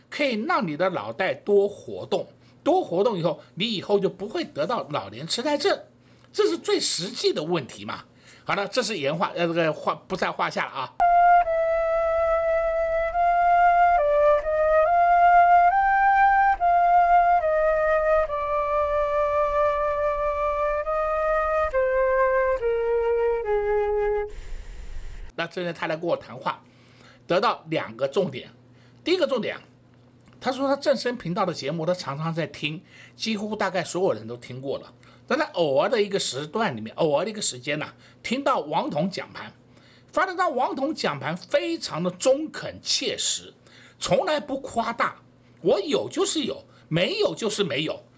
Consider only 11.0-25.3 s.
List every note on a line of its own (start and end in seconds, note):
11.00 11.43 F5
11.44 13.12 E5
13.12 13.97 F5
13.97 14.40 D5
14.42 14.85 D#5
14.85 15.70 F5
15.70 16.56 G5
16.59 17.40 F5
17.40 18.26 D#5
18.27 20.84 D5
20.84 21.69 D#5
21.72 22.58 C5
22.60 23.43 A#4
23.43 24.29 G#4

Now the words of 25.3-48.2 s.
那这边他来跟我谈话，得到两个重点。第一个重点，他说他正声频道的节目，他常常在听，几乎大概所有人都听过了。但在偶尔的一个时段里面，偶尔的一个时间呢，听到王彤讲盘，发现到王彤讲盘非常的中肯切实，从来不夸大。我有就是有，没有就是没有，